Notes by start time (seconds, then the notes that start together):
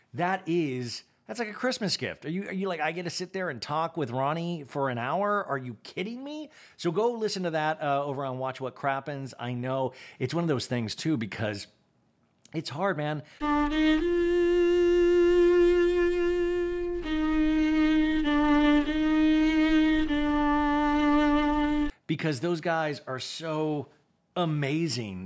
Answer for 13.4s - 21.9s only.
13.41 D4
13.70 D#4
14.00 F4
17.04 D#4
18.23 D4
18.86 D#4
20.07 D4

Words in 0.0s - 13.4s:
that is that's like a Christmas gift. Are you are you like I get to sit there and talk with Ronnie for an hour? Are you kidding me? So go listen to that uh, over on Watch What Crappens. I know it's one of those things too because it's hard, man,